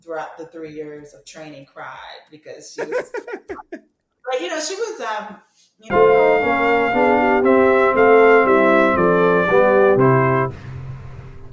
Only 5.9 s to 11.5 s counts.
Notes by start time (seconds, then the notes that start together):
5.90 A3 F4 C5 F5
6.17 D#4
6.41 A#3 C#4 A#4
6.92 B3 D4 G#4
7.18 G4
7.42 C4 E5
7.94 A3 A4 F5
8.44 G3 E4 E5
8.96 F3 A4 D5
9.49 G3 B3 G4
9.96 C3 E4 C5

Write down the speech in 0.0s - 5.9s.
throughout the three years of training cried because she was but you know, she was, um, you